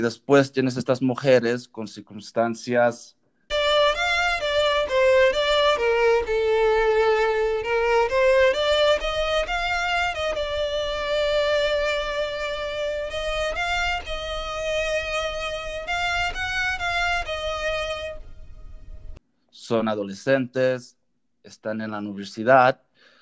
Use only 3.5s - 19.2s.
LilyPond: \new Staff \with { instrumentName = "violin" } { \time 4/4 \tempo 4 = 131 d''4 f''4 d''4 c''4 | d''4 ais'4 a'2~ | a'4 ais'4 c''4 d''4 | dis''4 f''4. dis''8 d''4~ |
d''1~ | d''4 dis''4 f''4 dis''4~ | dis''2. f''4 | fis''4 f''4 dis''2 | }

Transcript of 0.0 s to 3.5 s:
después tienes estas mujeres con circunstancias,